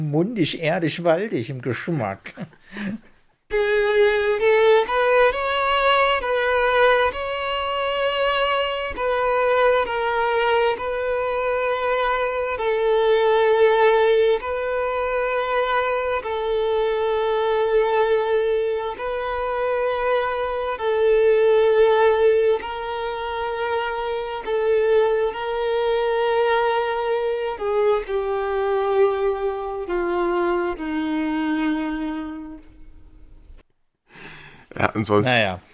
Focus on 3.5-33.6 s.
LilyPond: \new Staff \with { instrumentName = "violin" } { \time 4/4 \tempo 4 = 66 gis'4 a'8 b'8 cis''4 b'4 | cis''2 b'4 ais'4 | b'2 a'2 | b'2 a'2~ |
a'4 b'2 a'4~ | a'4 ais'2 a'4 | ais'2~ ais'8 gis'8 g'4~ | g'4 f'4 dis'2 | }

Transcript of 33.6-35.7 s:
Ja, ansonsten, naja.